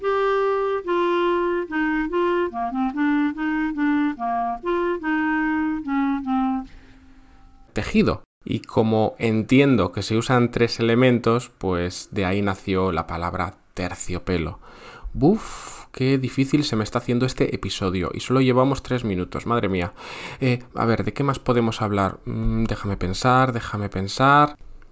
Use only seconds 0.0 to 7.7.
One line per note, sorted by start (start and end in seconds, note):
0.00 0.83 G4
0.84 1.67 F4
1.67 2.09 D#4
2.09 2.50 F4
2.50 2.70 A#3
2.70 2.91 C4
2.93 3.33 D4
3.33 3.73 D#4
3.73 4.14 D4
4.16 4.58 A#3
4.62 4.99 F4
4.99 5.82 D#4
5.82 6.22 C#4
6.22 6.63 C4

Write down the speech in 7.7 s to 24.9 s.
tejido. Y como entiendo que se usan tres elementos, pues de ahí nació la palabra terciopelo. Buf, qué difícil se me está haciendo este episodio y solo llevamos tres minutos, madre mía. Eh, a ver, ¿de qué más podemos hablar? Mm, déjame pensar, déjame pensar.